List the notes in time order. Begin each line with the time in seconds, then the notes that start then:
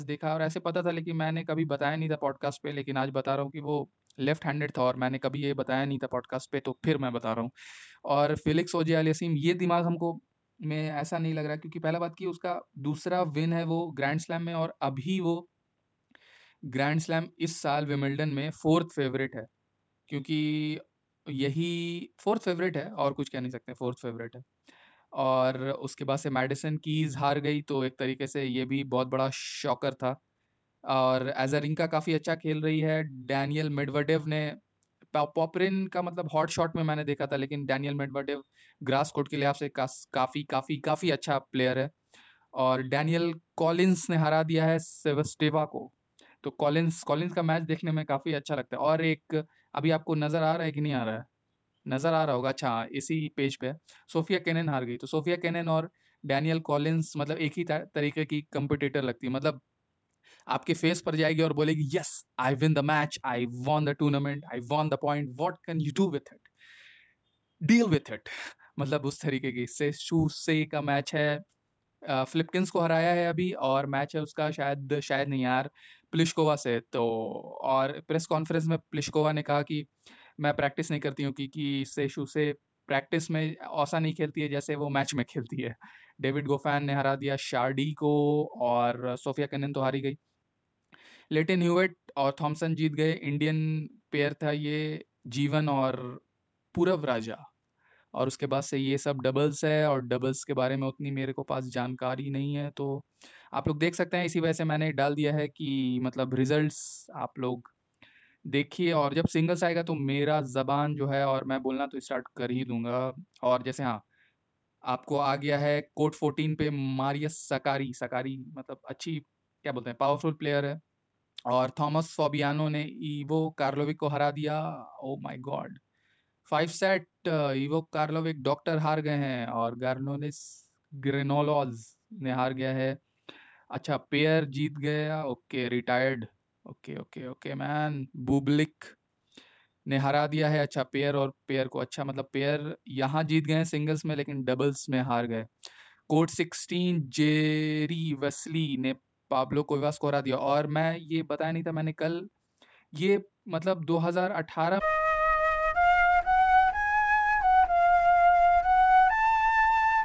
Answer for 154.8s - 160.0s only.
154.80 D#5
155.74 F5
156.24 F#5
156.72 G#5
157.41 F#5
157.67 F5
158.62 F#5
159.09 A5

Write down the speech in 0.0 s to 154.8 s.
देखा और ऐसे पता था लेकिन मैंने कभी बताया नहीं था पॉडकास्ट पे, लेकिन आज बता रहा हूँ कि वो लेफ़्ट हैंडेड था और मैंने कभी ये बताया नहीं था पॉडकास्ट पे तो फिर मैं बता रहा हूँ। और फिलिक्स ओजे अलियसीम ये दिमाग हमको में ऐसा नहीं लग रहा क्योंकि पहला बात की उसका दूसरा विन है वो ग्रैंड स्लैम में और अभी वो ग्रैंड स्लैम इस साल विमिल्डन में फोर्थ फेवरेट है। क्योंकि यही फोर्थ फेवरेट है और कुछ कह नहीं सकते फोर्थ फेवरेट है। और उसके बाद से मेडिसन कीज हार गई तो एक तरीके से ये भी बहुत बड़ा शॉकर था। और एज अ काफ़ी अच्छा खेल रही है। डैनियल मिडवर्डेव ने पॉपरिन का मतलब हॉट शॉट में मैंने देखा था, लेकिन डैनियल मेडवर्डेव ग्रास कोर्ट के लिहाज से काफ़ी काफ़ी काफ़ी अच्छा प्लेयर है। और डैनियल कॉलिंस ने हरा दिया है सेवस्टेवा को। तो कॉलिंस कॉलिंस का मैच देखने में काफ़ी अच्छा लगता है। और एक अभी आपको नज़र आ रहा है कि नहीं आ रहा है? नज़र आ रहा होगा। अच्छा इसी पेज पे सोफिया केनन हार गई। तो सोफिया केनन और डैनियल कॉलिंस मतलब एक ही तरीके की कंपिटिटर लगती है। मतलब आपके फेस पर जाएगी और बोलेगी yes I win the match I won the tournament I won the point what can you do with it deal with it मतलब उस तरीके की, से, शू, से का मैच है। फिलिपकिंस को हराया है अभी और मैच है उसका शायद शायद नहीं यार प्लिशकोवा से। तो और प्रेस कॉन्फ्रेंस में प्लिशकोवा ने कहा कि मैं प्रैक्टिस नहीं करती हूँ क्योंकि से शू से प्रैक्टिस में ऐसा नहीं खेलती है जैसे वो मैच में खेलती है। डेविड गोफैन ने हरा दिया शार्डी को और सोफिया कनन तो हारी गई। लेटिन ह्यूवेट और थॉमसन जीत गए। इंडियन पेयर था ये जीवन और पूरव राजा और उसके बाद से ये सब डबल्स है और डबल्स के बारे में उतनी मेरे को पास जानकारी नहीं है। तो आप लोग देख सकते हैं इसी वजह से मैंने डाल दिया है कि मतलब रिजल्ट्स आप लोग देखिए, और जब सिंगल्स आएगा तो मेरा ज़बान जो है और मैं बोलना तो स्टार्ट कर ही दूँगा। और जैसे हाँ आपको आ गया है कोट फोर्टीन पे मारियस सकारी। सकारी मतलब अच्छी, क्या बोलते हैं, पावरफुल प्लेयर है। और थॉमस फॉबियानो ने ईवो कार्लोविक को हरा दिया। ओ my God. Five set, Ivo Karlovic doctor हार गए हैं और गार्नोनिस ग्रेनोलॉज ने हार गया है। अच्छा पेयर जीत गया। Okay, retired. Okay okay okay, man. Bublik ने हरा दिया है अच्छा पेयर और पेयर को अच्छा मतलब पेयर यहाँ जीत गए सिंगल्स में, लेकिन डबल्स में हार गए। कोर्ट सिक्सटीन, जेरी वेस्ली ने पाब्लो कोवास को हरा दिया। और मैं ये बताया नहीं था मैंने कल, ये मतलब 2018